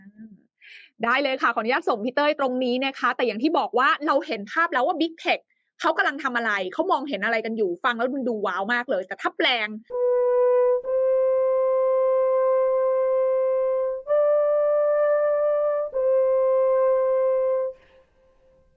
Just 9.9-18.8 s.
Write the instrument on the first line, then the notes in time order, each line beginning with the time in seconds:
horn
9.90 B4
10.84 C5
14.06 D5
15.93 C5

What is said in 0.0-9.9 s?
ได้เลยค่ะขออนุญาตส่งพี่เต้ยตรงนี้นะคะ แต่อย่างที่บอกว่าเราเห็นภาพแล้วว่า Big Tech เขากำลังทำอะไรเขามองเห็นอะไรกันอยู่ฟังแล้วมันดูว้าวมากเลย แต่ถ้าแปลง